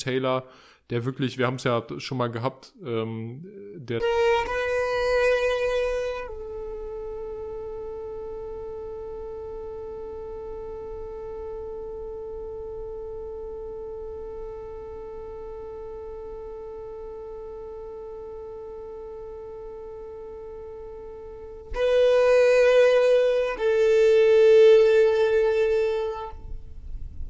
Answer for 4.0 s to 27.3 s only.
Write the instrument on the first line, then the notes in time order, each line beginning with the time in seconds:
violin
4.00 A#4
4.46 B4
6.27 A4
21.74 B4
23.57 A4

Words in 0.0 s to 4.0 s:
Taylor, der wirklich, wir haben es ja schon mal gehabt, ähm, der